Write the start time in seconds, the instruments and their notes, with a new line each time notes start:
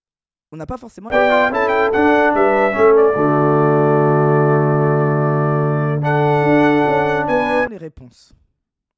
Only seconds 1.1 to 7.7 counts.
1.10 tuba B3, trombone G4, horn D5, trumpet G5
1.30 trombone F4
1.50 tuba C#4, trombone E4, horn A4, trumpet A5
1.68 trumpet G5
1.92 trombone D4, tuba D4, trumpet F#5
2.34 tuba G3, horn B4, trumpet E5
2.72 tuba A3, trombone C#4, horn A4
2.96 trumpet D5
3.14 tuba D3, trombone A3, horn F#4
6.01 trombone D4, horn A4, trumpet F#5
6.43 tuba D4
6.87 tuba C#4
7.27 tuba B3, horn B4, trumpet G#5